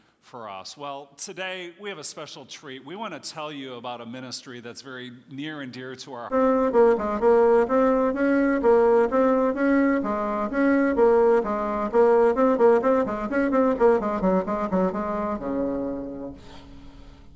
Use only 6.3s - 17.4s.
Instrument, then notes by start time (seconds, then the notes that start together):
bassoon
6.30 C4
6.72 A#3
6.97 G#3
7.20 A#3
7.67 C4
8.14 C#4
8.62 A#3
9.10 C4
9.54 C#4
10.03 G#3
10.50 C#4
10.95 A#3
11.43 G#3
11.91 A#3
12.35 C4
12.57 A#3
12.81 C4
13.05 G#3
13.29 C#4
13.51 C4
13.79 A#3
13.99 G#3
14.20 F#3
14.45 G#3
14.70 F#3
14.92 G#3
15.39 C#3